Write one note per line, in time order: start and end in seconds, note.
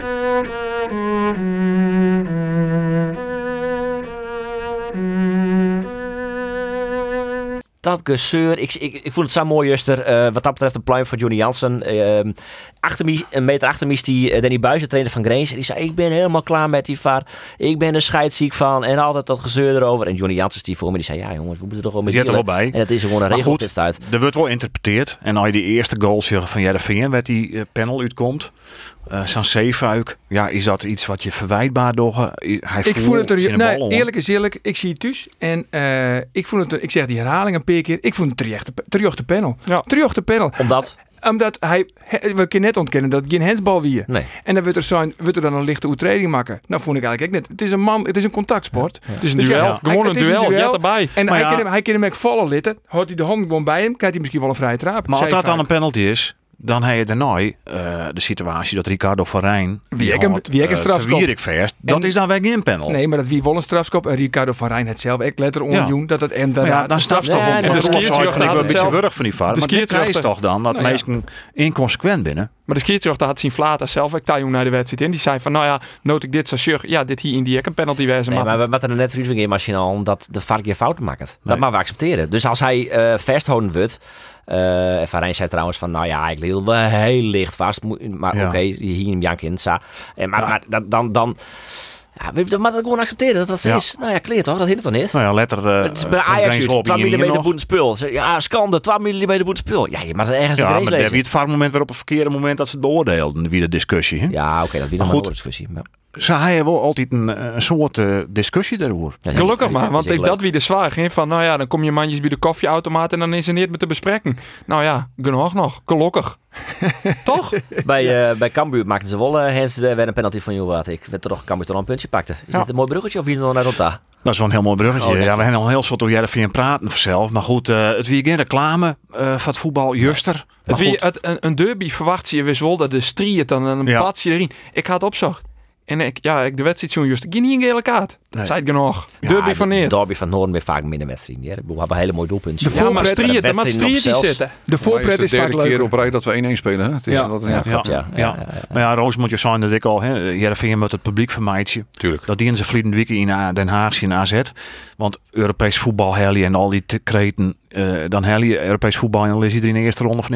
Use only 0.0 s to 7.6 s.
0.00 0.45 B3
0.45 0.90 A#3
0.90 1.34 G#3
1.35 2.25 F#3
2.25 3.14 E3
3.14 4.03 B3
4.04 4.93 A#3
4.93 5.82 F#3
5.82 7.61 B3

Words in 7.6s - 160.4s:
Dat gezeur. Ik, ik, ik vond het zo mooi, Juster. eh, wat dat betreft een pluim van Johnny Jansen. Achter mij, een meter achter is die eh, Danny Buijs, de trainer van. En die zei, ik ben helemaal klaar met die VAR. Ik ben er scheidsziek van. En altijd dat gezeur erover. En Johnny Jansen die voor me, die zei, ja jongens, we moeten toch wel met Die er wel bij. En het is gewoon een Maar regel goed, dit uit. Er wordt wel interpreteerd. En als je die eerste goal zag van Jereveen, werd die eh, panel uitkomt. San Zeefuik, ja, is dat iets wat je verwijtbaar door? Hij Ik voel het er. een Nee, eerlijk is eerlijk. Ik zie het thuis. En eh, ik voel het. Ik zeg die herhaling een paar keer. Ik vond het terecht. Terecht de panel. Ja. Terecht de panel. Omdat? Omdat hij. We kunnen net ontkennen dat het geen hensbal wie. Nee. En dan wordt er, zo'n, wordt er dan een lichte oetreding maken. Nou vond ik eigenlijk net. Het is een man. Het is een contactsport. Het is een Dus duel. Gewoon een een duel. Ja, erbij. En Maar hij, ja. kan hem, hij kan hem ook vallen litten. Houdt hij de hand gewoon bij hem. Krijgt hij misschien wel een vrije trap. Maar als dat dan een penalty is, dan heb je daarna eh, de situatie dat Ricardo van Rijn... Wie ik hem- wie ik een. Wierik verst, dat En- is dan weer geen panel. Nee, maar dat wie wel een strafschop. En Ricardo van Rijn het zelf. Ik let er Ja. dat het Maar inderdaad ja, dan een strafschop toch Nee, Maar de ik wel een beetje wurg van die vader. De Maar dit scheidsrechter- toch dan, dat Nou ja. meesten inconsequent binnen. Maar de scheidsrechter had zien Vlata zelf ook Tajoen naar de wedstrijd in. Die zei van, nou ja, nood ik dit zo sure. Ja, dit hier in die ek een penalty wezen. Nee, maar we moeten er net weer machine al dat de vark je fouten maakt. Dat Nee. maar we accepteren. Dus als hij eh vasthouden wordt. eh en Van Rijn zei trouwens van, nou ja, ik hield wel heel licht vast. Maar Ja. oké, hier in. sa. En maar, maar dat- dan, dan, ja, we maar dat gewoon accepteren dat dat zo Ja. is. Nou ja, kleer toch, dat hindert toch niet? Nou ja, letter... eh, Het is bij eh, Ajax Grace uit, Lobby 2 hier mm nog. boetenspul. Ze- Ja, schande, 2 mm boetenspul. Ja, je mag het ergens Ja, de maar daar heb je lezen. het vaarmoment weer op het verkeerde moment dat ze het beoordeelden, wie de discussie. Hè? Ja, oké, dat is nog goed. een discussie. Maar, Ze hebben wel altijd een, een soort eh, discussie daarover. ja, Gelukkig ja, maar, want ik, dat wie de zwaar ging van, nou ja, dan kom je manjes bij de koffieautomaat en dan is er niet meer te bespreken. Nou ja, genoeg nog, gelukkig. Toch? Bij, eh bij Cambuur maakten ze wel uh, Hens weer een penalty van jou wat. Ik werd toch Cambuur toch een puntje pakte. Is Ja. dit een mooi bruggetje of wie nog naar Rota? Dat is wel een heel mooi bruggetje. Oh, ja, we hebben al heel soort over Jereveen praten vanzelf. Maar goed, eh, het wie geen reclame eh, van het voetbal, Juster. Het wie, het, een, een derby verwacht je wist wel dat de striet dan een Ja. patje erin. Ik had opzocht. En ik, ja, ik de wedstrijd zo'n juist. Ik niet een gele kaart. Dat Nee. zei het genoeg. Ja, derby van neer. Derby van Noorden weer vaak minder wedstrijden. Ja, we hebben hele mooie doelpuntjes. De voorpret- striet, de nog die zitten. De voorpret is de vaak derde keer leuker. op rij dat we 1-1 spelen. Hè? Het is Ja. dat, Ja, ja, ja. ja. Ja, ja, ja. Maar ja, Roos moet je zijn dat ik al, hè, Jereveen moet het publiek vermijden. Tuurlijk. Dat die in zijn vliegende week in Den Haag zien AZ. Want Europees voetbal en al die te- kreten. Eh, dan hel je Europees voetbal en dan je er in de eerste ronde van